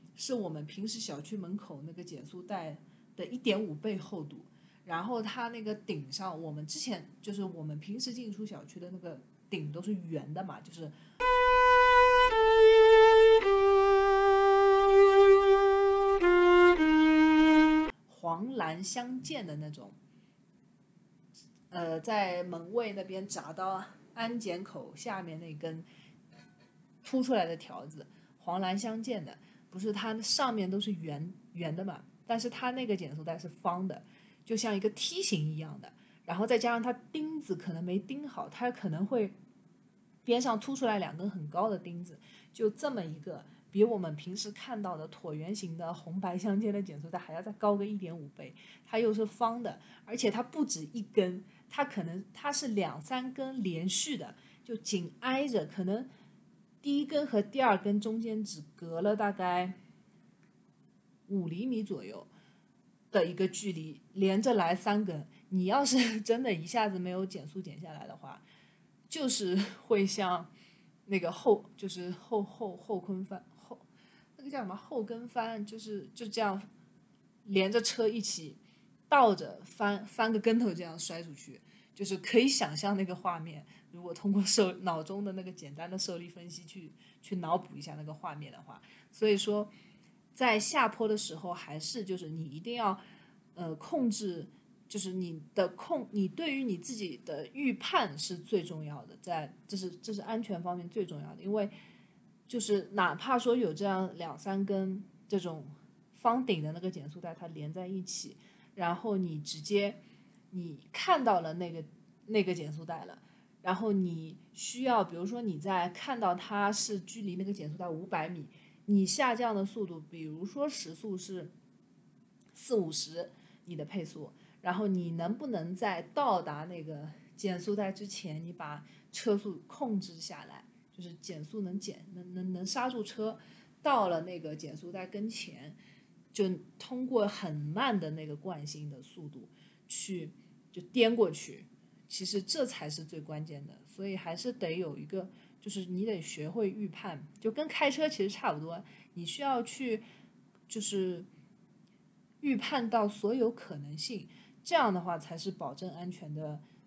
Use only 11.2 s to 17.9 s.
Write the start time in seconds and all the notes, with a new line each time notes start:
11.20 B4
12.30 A4
13.43 G4
16.21 F4
16.76 D#4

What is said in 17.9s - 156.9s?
黄蓝相间的那种。呃，在门卫那边匝到安检口下面那根凸出来的条子，黄蓝相间的。不是它上面都是圆圆的嘛，但是它那个减速带是方的，就像一个梯形一样的，然后再加上它钉子可能没钉好，它可能会边上凸出来两根很高的钉子，就这么一个比我们平时看到的椭圆形的红白相间的减速带还要再高个一点五倍，它又是方的，而且它不止一根，它可能它是两三根连续的，就紧挨着，可能。第一根和第二根中间只隔了大概五厘米左右的一个距离，连着来三根。你要是 真的一下子没有减速减下来的话，就是会像那个后，就是后后后坤翻个叫什么后跟翻，就是就这样连着车一起倒着翻翻个跟头，这样摔出去。就是可以想象那个画面，如果通过受 脑中的那个简单的受力分析去去脑补一下那个画面的话，所以说在下坡的时候，还是就是你一定要呃控制，就是你的控，你对于你自己的预判是最重要的，在这是这是安全方面最重要的，因为就是哪怕说有这样两三根这种方顶的那个减速带，它连在一起，然后你直接。你看到了那个那个减速带了，然后你需要，比如说你在看到它是距离那个减速带五百米，你下降的速度，比如说时速是四五十，你的配速，然后你能不能在到达那个减速带之前，你把车速控制下来，就是减速能减，能能能刹住车，到了那个减速带跟前，就通过很慢的那个惯性的速度。去就颠过去，其实这才是最关键的，所以还是得有一个，就是你得学会预判，就跟开车其实差不多，你需要去就是预判到所有可能性，这样的话才是保证安全的